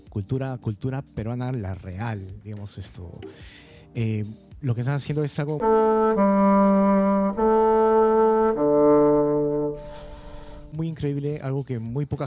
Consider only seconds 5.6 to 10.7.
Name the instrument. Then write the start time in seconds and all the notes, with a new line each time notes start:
bassoon
5.60 A3
6.15 G3
7.36 A3
8.54 D3